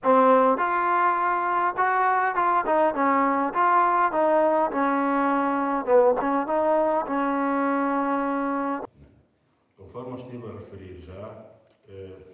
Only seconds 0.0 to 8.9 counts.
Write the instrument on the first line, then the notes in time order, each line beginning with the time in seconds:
trombone
0.03 C4
0.57 F4
1.77 F#4
2.35 F4
2.66 D#4
2.94 C#4
3.53 F4
4.11 D#4
4.71 C#4
5.85 B3
6.20 C#4
6.46 D#4
7.06 C#4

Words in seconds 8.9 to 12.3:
Né? Conforme eu estive a referir já, eh,